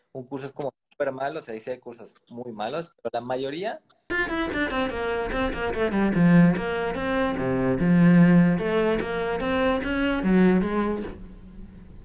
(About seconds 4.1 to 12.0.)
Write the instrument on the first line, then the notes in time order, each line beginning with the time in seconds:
cello
4.10 F4
4.29 E4
4.53 D4
4.70 C4
4.89 A#3
5.32 C4
5.53 A#3
5.74 A3
5.91 G3
6.14 F3
6.56 A#3
6.95 C4
7.37 C3
7.79 F3
8.58 A3
9.00 A#3
9.40 C4
9.83 C#4
10.23 F#3
10.61 G#3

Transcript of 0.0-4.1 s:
un curso es como súper malo, o sea, hay cursos muy malos, pero la mayoría